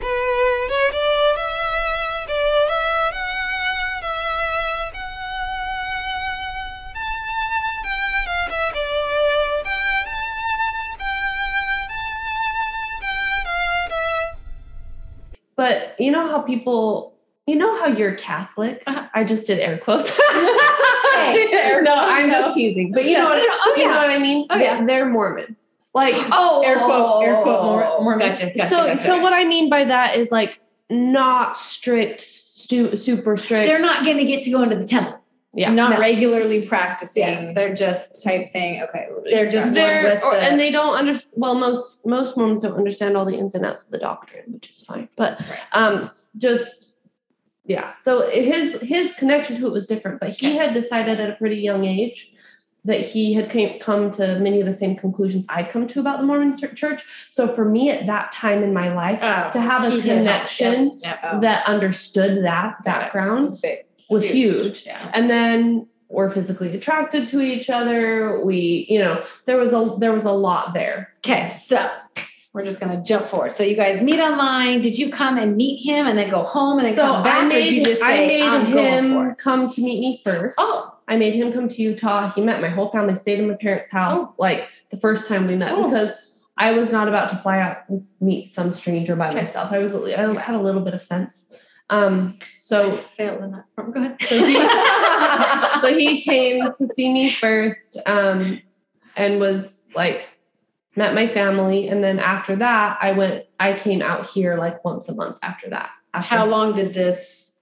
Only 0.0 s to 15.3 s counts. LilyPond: \new Staff \with { instrumentName = "violin" } { \time 4/4 \tempo 4 = 134 b'4. cis''8 d''4 e''4~ | e''4 d''4 e''4 fis''4~ | fis''4 e''2 fis''4~ | fis''2.~ fis''8 a''8~ |
a''4. g''4 f''8 e''8 d''8~ | d''4. g''4 a''4.~ | a''8 g''2 a''4.~ | a''4 g''4 f''4 e''4 | }